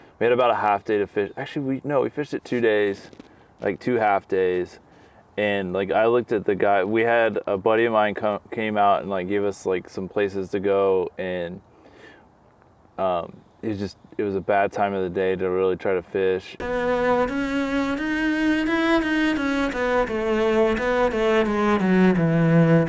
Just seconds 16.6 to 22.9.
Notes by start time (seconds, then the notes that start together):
16.60 B3
17.28 C#4
17.97 D#4
18.67 E4
19.02 D#4
19.36 C#4
19.72 B3
20.07 A3
20.78 B3
21.11 A3
21.46 G#3
21.79 F#3
22.17 E3